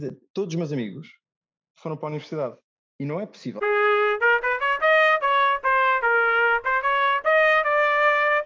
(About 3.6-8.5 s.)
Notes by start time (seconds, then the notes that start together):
3.61 G#4
4.20 A#4
4.42 B4
4.60 C#5
4.80 D#5
5.20 C#5
5.63 C5
6.02 A#4
6.64 C5
6.82 C#5
7.24 D#5
7.64 D5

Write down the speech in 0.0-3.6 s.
dizer, todos os meus amigos foram para a universidade. E não é possível,